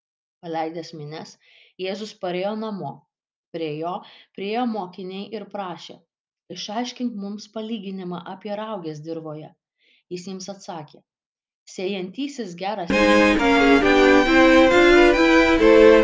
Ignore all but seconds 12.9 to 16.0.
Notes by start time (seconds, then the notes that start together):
12.90 G#3 D#4 C5 G#5
13.37 A#3 C#4 A#4 F5
13.59 G#4
13.80 B3 D4 G4 G5
14.26 C4 E4 C5
14.70 D4 F4 F5
14.94 B4
15.12 E4 G5
15.58 A3 A4 C5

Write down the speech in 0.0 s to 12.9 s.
paleidęs minias jėzus parėjo namo. Prie jo priėjo mokiniai ir prašė išaiškink mums palyginimą apie raugės dirvoje. Jis jiems atsakė, sėjantysis gerą